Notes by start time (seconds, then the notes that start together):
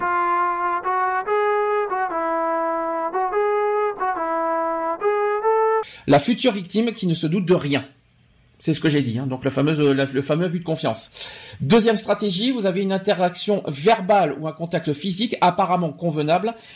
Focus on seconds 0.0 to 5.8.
0.00 F4
0.84 F#4
1.26 G#4
1.89 F#4
2.10 E4
3.12 F#4
3.32 G#4
3.99 F#4
4.16 E4
5.00 G#4
5.42 A4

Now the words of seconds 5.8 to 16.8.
la future victime qui ne se doute de rien. C'est ce que j'ai dit, hein. donc le fameux, la- le fameux but de confiance. Deuxième stratégie, vous avez une interaction verbale ou un contact physique apparemment convenable